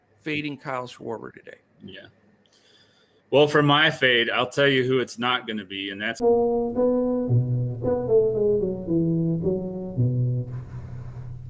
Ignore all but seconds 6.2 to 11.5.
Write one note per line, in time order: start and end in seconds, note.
6.20 6.74 A#3
6.75 7.28 B3
7.28 7.82 B2
7.84 8.07 B3
8.07 8.34 A3
8.34 8.60 G#3
8.60 8.87 F#3
8.87 9.40 E3
9.44 9.96 F#3
9.96 10.50 B2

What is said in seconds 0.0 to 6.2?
fading Kyle Schwarber today. Yeah. Well, for my fade, I'll tell you who it's not going to be, and that's